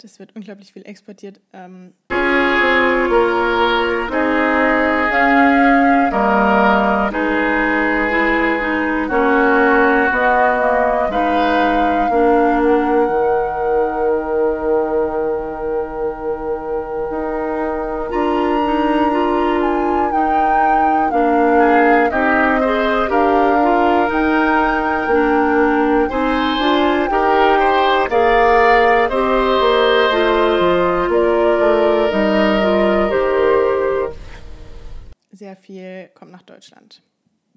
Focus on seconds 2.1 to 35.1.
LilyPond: <<
  \new Staff \with { instrumentName = "flute" } { \time 4/4 \tempo 4 = 60 cis''2 dis''4 f''4 | dis''4 b'2 cis''4 | dis''4 f''4. fis''4. | g''1 |
ais''4. gis''8 g''4 f''4 | dis''4 f''4 g''2 | gis''4 g''4 f''4 dis''4~ | dis''4 d''4 dis''4 c''4 | }
  \new Staff \with { instrumentName = "oboe" } { \time 4/4 gis'4 ais'4 gis'2 | ais'4 gis'2 fis'4~ | fis'4 b'4 ais'2~ | ais'1~ |
ais'2.~ ais'8 gis'8 | g'8 c''8 ais'2. | c''4 ais'8 c''8 d''4 c''4~ | c''4 ais'2. | }
  \new Staff \with { instrumentName = "clarinet" } { \time 4/4 f'2 dis'4 cis'4 | ais4 dis'4 e'8 dis'8 cis'4 | b8 ais8 dis'4 d'4 dis'4~ | dis'1 |
f'8 dis'8 f'4 dis'4 d'4 | dis'8 gis'8 g'8 f'8 dis'4 d'4 | dis'8 f'8 g'4 gis'4 g'4 | f'2 dis'8 f'8 g'4 | }
  \new Staff \with { instrumentName = "bassoon" } { \time 4/4 cis'8 c'8 ais4 c'4 cis'4 | g4 gis2 ais4 | b4 gis4 ais4 dis4~ | dis2. dis'4 |
d'2 dis'4 ais4 | c'4 d'4 dis'4 ais4 | c'8 d'8 dis'4 ais4 c'8 ais8 | a8 f8 ais8 a8 g4 dis4 | }
>>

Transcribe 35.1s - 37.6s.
sehr viel kommt nach Deutschland.